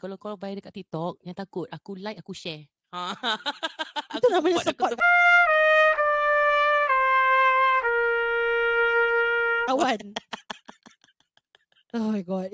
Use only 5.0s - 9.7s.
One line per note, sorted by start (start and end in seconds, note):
5.00 5.46 F5
5.46 5.93 D#5
5.96 6.87 D5
6.87 7.81 C5
7.82 9.67 A#4